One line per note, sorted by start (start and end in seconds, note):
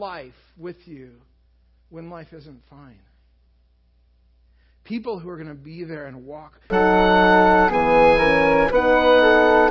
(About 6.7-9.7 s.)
6.70 7.70 F#3
6.70 7.69 D#4
6.70 7.69 A4
6.70 7.71 F#5
7.69 8.70 E3
7.69 8.19 B3
7.69 8.18 G#4
7.69 8.72 G#5
8.18 8.70 C#4
8.18 8.68 A#4
8.70 9.70 B3
8.70 9.70 D#4
8.70 9.21 B4
8.70 9.70 F#5
9.21 9.70 A4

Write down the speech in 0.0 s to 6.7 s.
life with you when life isn't fine. People who are going to be there and walk